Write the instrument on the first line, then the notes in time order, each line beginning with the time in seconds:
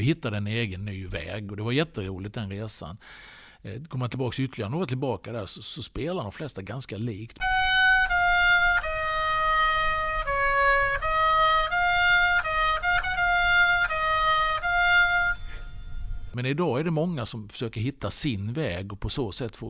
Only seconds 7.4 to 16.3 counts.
oboe
7.40 F#5
8.09 F5
8.82 D#5
10.25 C#5
11.00 D#5
11.70 F5
12.43 D#5
12.82 F5
13.03 F#5
13.16 F5
13.88 D#5
14.62 F5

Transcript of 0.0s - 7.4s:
Vi hittade en egen ny väg och det var jätteroligt den resan. Eh, Går man tillbaka ytterligare några tillbaka där så, så, spelar de flesta ganska likt.